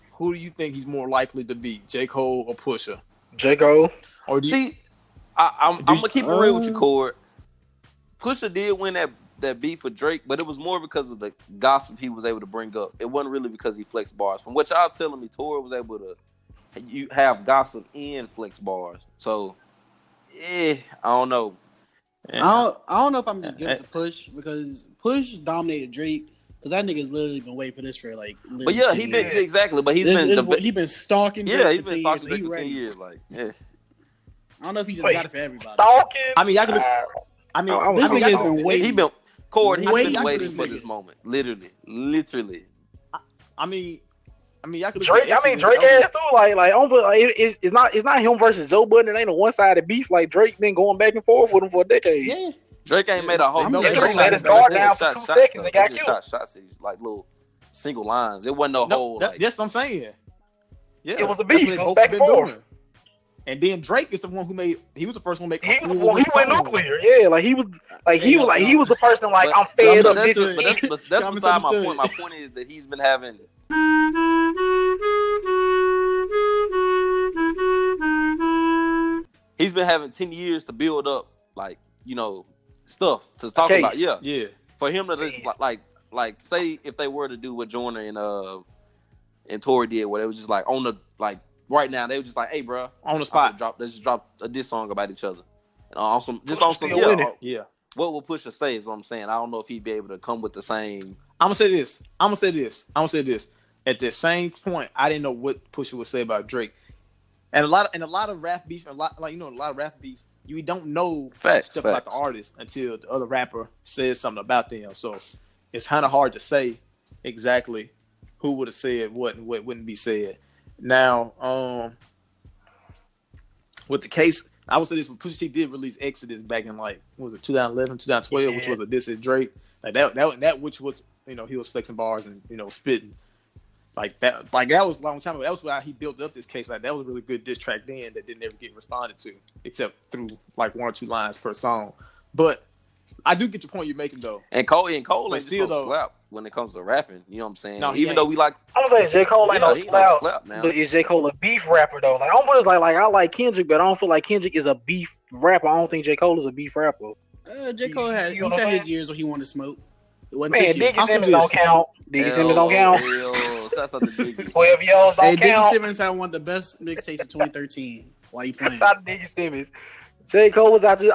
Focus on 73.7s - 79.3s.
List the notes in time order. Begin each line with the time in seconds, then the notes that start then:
73.70 D#4
74.11 E4
74.54 F#4
74.98 G#4
75.42 F#4
76.27 G#4
76.68 F#4
77.32 E4
77.55 F#4
77.97 D#4
78.36 E4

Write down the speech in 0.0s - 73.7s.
Who do you think he's more likely to beat, J. Cole or Pusha? J Cole. Or do you, See, I, I'm, I'm gonna keep it real with you, Uh, Cord. Pusha did win that that beef with Drake, but it was more because of the gossip he was able to bring up. It wasn't really because he flexed bars. From what y'all telling me, Tory was able to you have gossip and flex bars. So, eh, I don't know. I don't, I don't know if I'm just giving to Push because Push dominated Drake because that nigga's literally been waiting for this for like. But yeah, 10 he been years. exactly. But he's This been is the, he been stalking. Yeah, he's for been 10 years, stalking so he for ten ready. years. Like, yeah. I don't know if he just Wait, got it for everybody. Stalking. I mean, y'all can just, Uh, I mean, I- I- This I mean, nigga's been waiting. He been Cord. He's Waiting been waiting for this moment. Literally, literally. I mean, I mean, y'all can Drake, I mean Drake has too. Like, like, on, like, it- it's, it's not, it's not him versus Joe Budden. It ain't a one sided beef. Like Drake been going back and forth with him for a decade. Yeah, Drake ain't made a whole. I'm They just just saying, shot- let his guard down for two shots, seconds though. and got They just killed. Shot shots, like little single lines. It wasn't no No, whole. that- like, that's what I'm saying. Yeah, It was a beef. It was back and forth. doing. And then Drake is the one who made. He was the first one to make. He was full well, he went nuclear. Yeah, like he was like he was like he was the person like But- I'm fed but up. that's, This but is that's, but that's Y'all beside my point. My point is that he's been having,